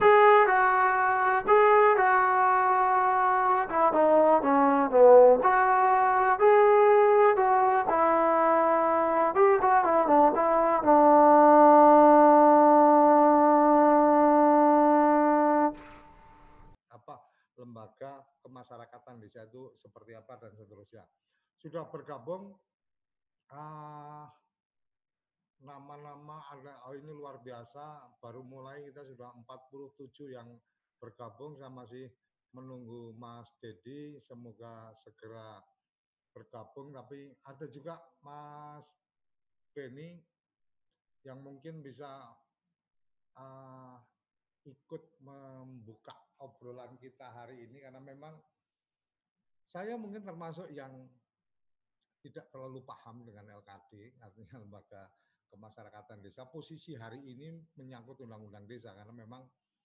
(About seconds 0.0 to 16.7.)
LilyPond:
\new Staff \with { instrumentName = "trombone" } { \time 4/4 \tempo 4 = 122 gis'4 fis'2 gis'4 | fis'2.~ fis'8 e'8 | dis'4 cis'4 b4 fis'4~ | fis'4 gis'2 fis'4 |
e'2. g'8 fis'8 | e'8 d'8 e'4 d'2~ | d'1~ | d'1 | }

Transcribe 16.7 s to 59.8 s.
apa lembaga kemasyarakatan desa itu seperti apa dan seterusnya. Sudah bergabung uh, nama-nama ada oh ini luar biasa baru mulai kita sudah 47 yang bergabung saya masih menunggu Mas Dedi semoga segera bergabung tapi ada juga Mas Beni yang mungkin bisa uh, ikut membuka obrolan kita hari ini karena memang saya mungkin termasuk yang tidak terlalu paham dengan LKD, artinya lembaga kemasyarakatan desa. Posisi hari ini menyangkut undang-undang desa karena memang